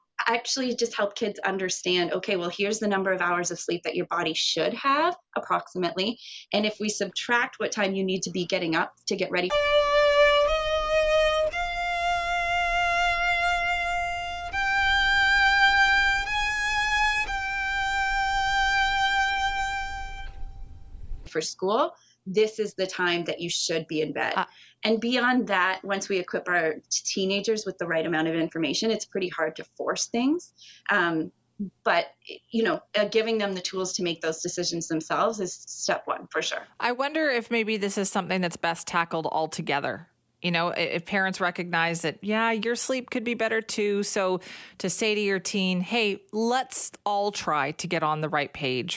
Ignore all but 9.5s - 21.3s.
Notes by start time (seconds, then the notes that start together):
9.50 D5
10.47 D#5
11.52 F5
14.51 G5
16.25 G#5
17.26 G5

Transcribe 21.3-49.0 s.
for school this is the time that you should be in bed. Uh, and beyond that, once we equip our teenagers with the right amount of information, it's pretty hard to force things. Um, but you know uh, giving them the tools to make those decisions themselves is step one for sure. I wonder if maybe this is something that's best tackled all together you know if parents recognize that yeah your sleep could be better too. So to say to your teen hey let's all try to get on the right page